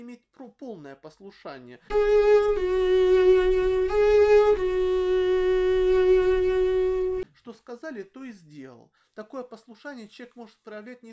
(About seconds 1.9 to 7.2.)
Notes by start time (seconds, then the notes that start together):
1.90 G#4
2.56 F#4
3.89 G#4
4.56 F#4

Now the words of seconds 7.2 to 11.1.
Что сказали, то и сделал. Такое послушание человек может проявлять не